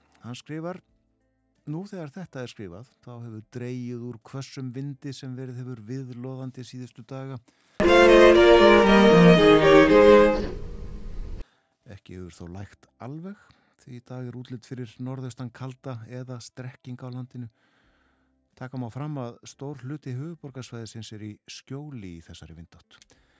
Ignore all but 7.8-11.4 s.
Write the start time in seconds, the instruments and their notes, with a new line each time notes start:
7.80 viola F4, violin C5
7.86 cello A3, violin F5
8.08 violin D#5
8.34 cello A#3, violin A#4 D5
8.59 cello G#3
8.83 cello G3, viola A#3, violin D#5
9.12 cello F3
9.36 cello D#3, viola D#4, violin G#4
9.61 violin G4 C#5
9.87 cello G#3, violin G#4 C5